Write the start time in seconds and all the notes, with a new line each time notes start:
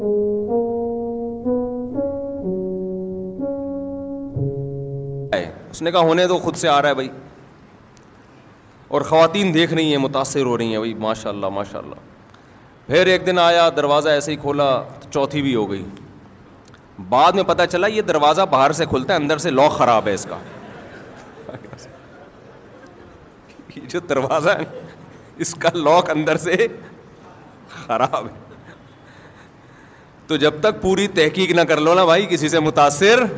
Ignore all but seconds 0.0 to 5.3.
0.00 G#3
0.48 A#3
1.44 B3
1.94 C#4
2.42 F#3
3.38 C#4
4.35 C#3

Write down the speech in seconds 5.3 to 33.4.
ہے اس نے کہا ہونے تو خود سے آ رہا ہے بھائی اور خواتین دیکھ رہی ہیں متاثر ہو رہی ہیں بھائی ماشاء اللہ ماشاء اللہ پھر ایک دن آیا دروازہ ایسے ہی کھولا چوتھی بھی ہو گئی بعد میں پتہ چلا یہ دروازہ باہر سے کھلتا ہے اندر سے لاک خراب ہے اس کا جو دروازہ ہے اس کا لاک اندر سے خراب ہے تو جب تک پوری تحقیق نہ کر لو نا بھائی کسی سے متاثر